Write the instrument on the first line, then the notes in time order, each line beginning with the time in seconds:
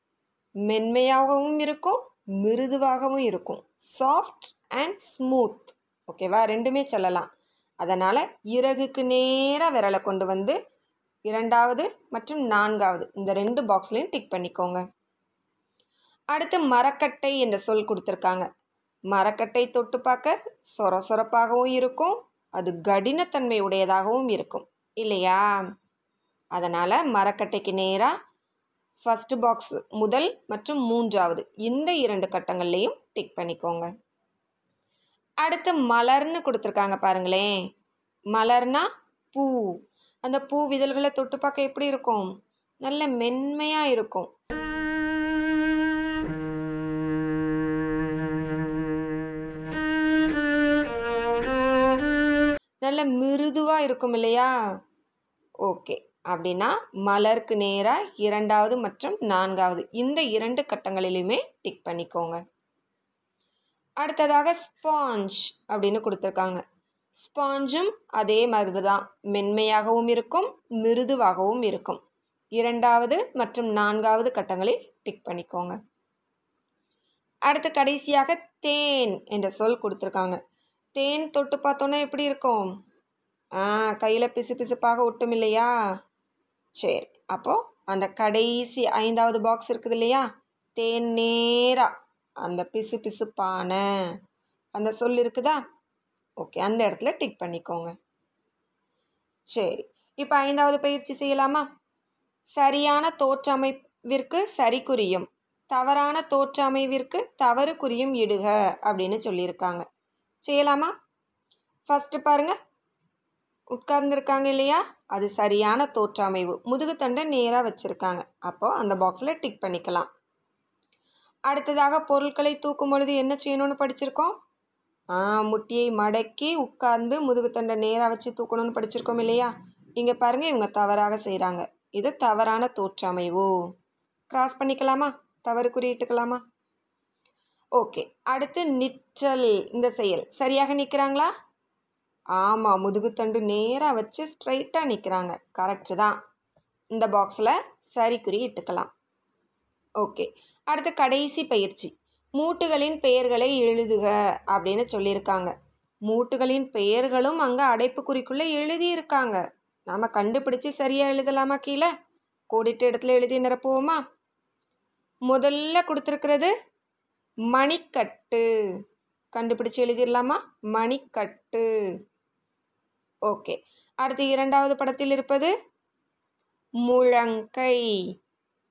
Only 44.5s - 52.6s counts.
cello
44.50 D#4
46.27 D#3
49.72 D#4
50.32 D4
50.85 A#3
51.45 C4
51.99 D4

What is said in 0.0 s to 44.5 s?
மென்மையாகவும் இருக்கும். மிருதுவாகவும் இருக்கும். சாஃப்ட் அண்ட் ஸ்மூத் ஓகேவா? ரெண்டுமே சொல்லலாம். அதனால் இறகுக்கு நேராக விரலை கொண்டு வந்து இரண்டாவது மற்றும் நான்காவது இந்த ரெண்டு பாக்ஸ்லையும் டிக் பண்ணிக்கோங்க. அடுத்து மரக்கட்டை என்ற சொல் கொடுத்துருக்காங்க. மரக்கட்டை தொட்டு பார்க்க சொர சொரப்பாகவும் இருக்கும். அது கடினத்தன்மை உடையதாகவும் இருக்கும். இல்லையா? அதனால் மரக்கட்டைக்கு நேராக ஃபஸ்ட்டு பாக்ஸ் முதல் மற்றும் மூன்றாவது இந்த இரண்டு கட்டங்கள்லேயும் டிக் பண்ணிக்கோங்க. அடுத்து மலர்னு கொடுத்துருக்காங்க பாருங்களேன். மலர்னா பூ. அந்த பூ விதழ்களை தொட்டு பார்க்க எப்படி இருக்கும்? நல்ல மென்மையாக இருக்கும்.